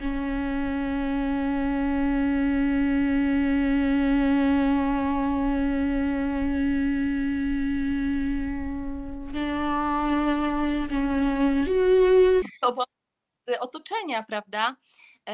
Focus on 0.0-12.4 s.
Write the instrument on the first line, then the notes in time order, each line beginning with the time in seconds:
viola
0.00 C#4
9.33 D4
10.89 C#4
11.66 F#4